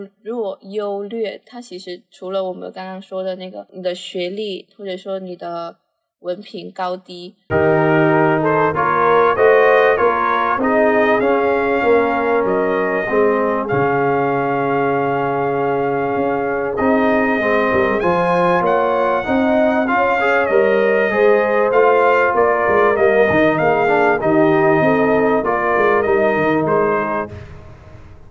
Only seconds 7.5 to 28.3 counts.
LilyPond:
<<
  \new Staff \with { instrumentName = "trumpet" } { \time 4/4 \tempo 4 = 97 ais'4. c''8 cis''4 dis''4 | cis''4 dis''4 f''2 | dis''2 f''2~ | f''2. dis''4~ |
dis''4 gis''4 fis''2 | f''4 dis''2 f''4 | d''4 dis''4 f''4 dis''4~ | dis''4 d''4 dis''4 c''4 | }
  \new Staff \with { instrumentName = "horn" } { \time 4/4 g'4. a'8 ais'4 c''4 | ais'4 gis'2 ais'4~ | ais'4 gis'2.~ | gis'1~ |
gis'8 ais'8 c''4 cis''4 dis''4 | cis''2 c''2 | ais'2 gis'4 g'4 | a'4 ais'2~ ais'8 gis'8 | }
  \new Staff \with { instrumentName = "trombone" } { \time 4/4 dis'2 f'4 fis'4 | f'4 dis'4 cis'2~ | cis'4 c'4 cis'2~ | cis'2. dis'4 |
c'4 f'2 dis'4 | f'8 gis'8 ais'4 gis'4 f'4~ | f'4 ais8 dis'4 d'8 dis'4~ | dis'4 f'4 dis'2 | }
  \new Staff \with { instrumentName = "tuba" } { \time 4/4 dis2 ais4 a4 | ais4 c'4 cis'4 ais4 | fis4 gis4 cis2~ | cis2 cis'4 c'4 |
gis8 g16 gis16 f4 ais4 c'4 | cis'4 g4 gis4 a4 | ais8 gis8 g8 dis8 ais4 dis4 | c'4 ais8 gis8 g8 dis8 gis4 | }
>>